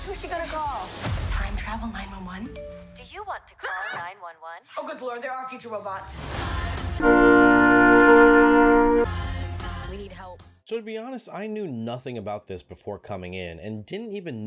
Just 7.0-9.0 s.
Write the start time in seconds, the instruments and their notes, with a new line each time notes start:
7.00 bassoon A#2, clarinet D4, oboe F4, flute A#4
8.06 bassoon A#3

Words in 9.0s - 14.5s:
We need help. So to be honest, I knew nothing about this before coming in and didn't even